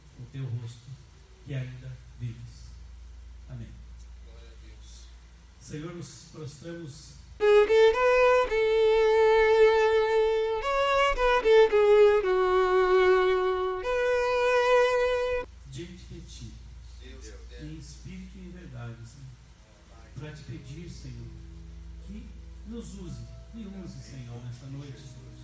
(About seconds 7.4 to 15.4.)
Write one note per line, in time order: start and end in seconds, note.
7.40 7.67 G#4
7.68 7.93 A4
7.93 8.47 B4
8.49 10.62 A4
10.62 11.15 C#5
11.15 11.42 B4
11.43 11.69 A4
11.70 12.23 G#4
12.23 13.83 F#4
13.83 15.43 B4